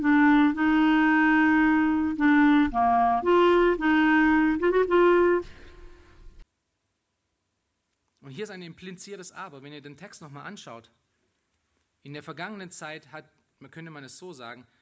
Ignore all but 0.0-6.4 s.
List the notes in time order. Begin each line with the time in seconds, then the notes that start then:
0.00 D4
0.54 D#4
2.16 D4
2.71 A#3
3.22 F4
3.78 D#4
4.59 F4
4.70 F#4
4.87 F4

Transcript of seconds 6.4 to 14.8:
Und hier ist ein impliziertes Aber, wenn ihr den Text nochmal anschaut. In der vergangenen Zeit hat, man könnte man es so sagen,